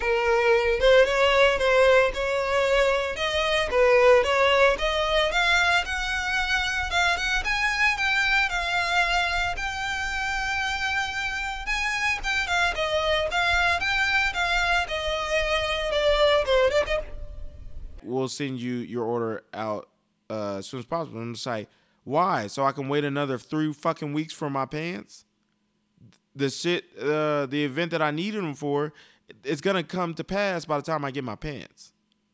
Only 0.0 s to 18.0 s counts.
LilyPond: \new Staff \with { instrumentName = "violin" } { \time 4/4 \tempo 4 = 113 ais'4. c''8 cis''4 c''4 | cis''2 dis''4 b'4 | cis''4 dis''4 f''4 fis''4~ | fis''4 f''8 fis''8 gis''4 g''4 |
f''2 g''2~ | g''2 gis''4 g''8 f''8 | dis''4 f''4 g''4 f''4 | dis''2 d''4 c''8 d''16 dis''16 | }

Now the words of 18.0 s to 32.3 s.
We'll send you your order out uh, as soon as possible. And it's like, Why? So I can wait another three fucking weeks for my pants? The shit, uh, the event that I needed them for, it's gonna come to pass by the time I get my pants.